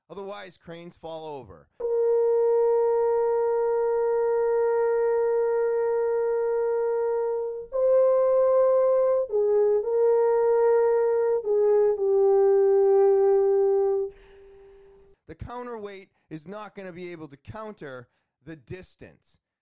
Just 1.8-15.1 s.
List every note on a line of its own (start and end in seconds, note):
1.80 7.69 A#4
7.72 9.30 C5
9.30 9.83 G#4
9.83 11.44 A#4
11.44 11.96 G#4
11.96 14.11 G4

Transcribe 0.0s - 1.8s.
Otherwise, cranes fall over.